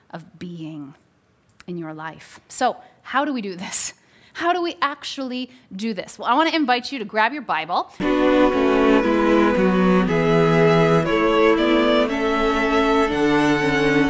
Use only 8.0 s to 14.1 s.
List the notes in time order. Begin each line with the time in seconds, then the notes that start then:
8.00 B3 D4 F#4 B4
8.52 A3 C#4
9.02 G#3 B3 E4
9.56 F#3 F#4
10.07 E3 G#4 E5
11.04 A3 E4 C#5
11.57 B3 D5
12.08 C#4 A4 E5
13.07 D3 D4 F#5
13.60 C#4